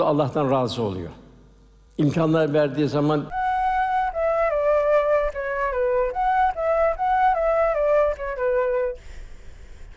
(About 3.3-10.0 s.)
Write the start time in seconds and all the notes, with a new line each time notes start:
3.30 F#5
4.13 E5
4.50 D5
5.33 C#5
5.71 B4
6.12 F#5
6.55 E5
6.96 F#5
7.34 E5
7.74 D5
8.17 C#5
8.36 B4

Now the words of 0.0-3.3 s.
Allah'tan razı oluyor. İmkanlar verdiği zaman